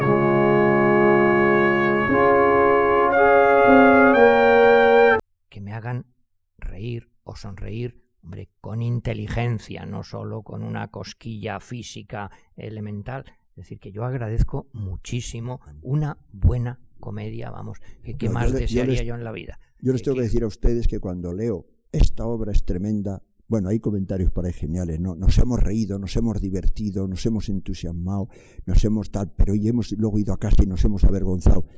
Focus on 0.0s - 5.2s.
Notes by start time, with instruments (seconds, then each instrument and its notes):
0.00 tuba C#3, trombone G#3, horn F4, trumpet C#5
2.08 tuba C#4, trombone F4, horn G#4
3.09 horn C#5, trumpet F5
3.16 trombone G#4
3.66 tuba C4
4.13 tuba A#3, trombone A#4, trumpet G5